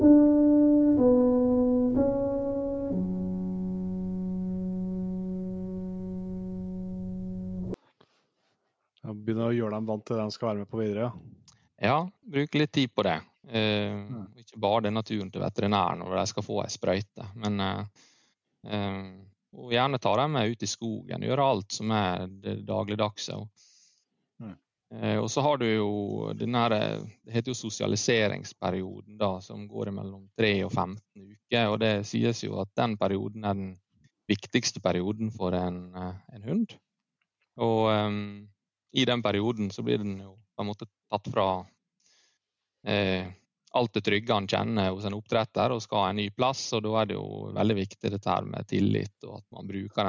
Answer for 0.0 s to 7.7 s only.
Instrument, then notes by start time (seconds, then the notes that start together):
tuba
0.00 D4
0.97 B3
1.95 C#4
2.91 F#3